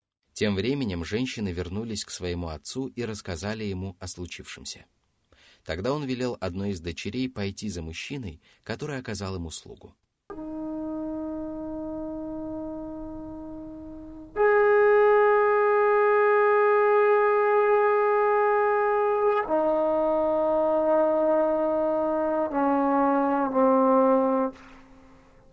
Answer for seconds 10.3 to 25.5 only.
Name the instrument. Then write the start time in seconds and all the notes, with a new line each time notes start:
trombone
10.30 D#4
14.35 G#4
19.47 D#4
22.50 C#4
23.50 C4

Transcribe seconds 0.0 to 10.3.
Тем временем женщины вернулись к своему отцу и рассказали ему о случившемся. Тогда он велел одной из дочерей пойти за мужчиной, который оказал ему услугу.